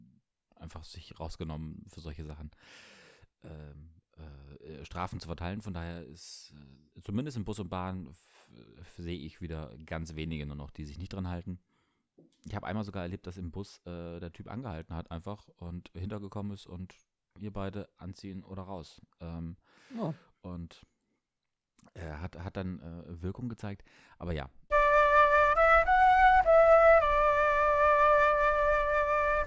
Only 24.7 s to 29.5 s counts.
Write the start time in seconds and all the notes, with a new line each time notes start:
24.70 D5
25.55 E5
25.85 F#5
26.45 E5
27.00 D5